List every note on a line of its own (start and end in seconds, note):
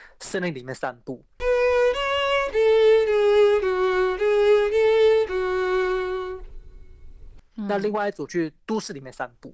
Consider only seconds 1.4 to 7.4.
1.40 1.93 B4
1.93 2.49 C#5
2.52 3.06 A4
3.06 3.62 G#4
3.62 4.17 F#4
4.18 4.71 G#4
4.71 5.27 A4
5.28 6.39 F#4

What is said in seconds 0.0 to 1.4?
森林里面散步，